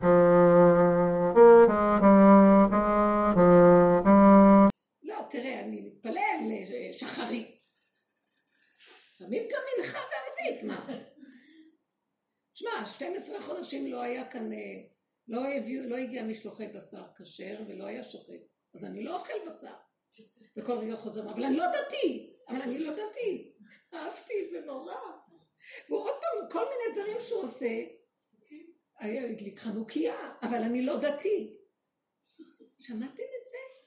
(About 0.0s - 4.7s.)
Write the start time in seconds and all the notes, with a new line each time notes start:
0.02 F3
1.34 A#3
1.67 G#3
2.00 G3
2.71 G#3
3.34 F3
4.04 G3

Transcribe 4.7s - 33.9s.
לא, תראה, אני מתפלל שחרית. לפעמים גם מנחה וערבית, מה? תשמע, 12 חודשים לא היה כאן, אה, לא, הביאו, לא הגיע משלוחי בשר כשר ולא היה שוחט, אז אני לא אוכל בשר. וכל רגע חוזר, אבל אני לא דתי, אבל אני לא דתי. אהבתי את זה נורא. והוא עוד פעם, כל מיני דברים שהוא עושה, היה הדליק חנוכיה, אבל אני לא דתי. שמעתם את זה?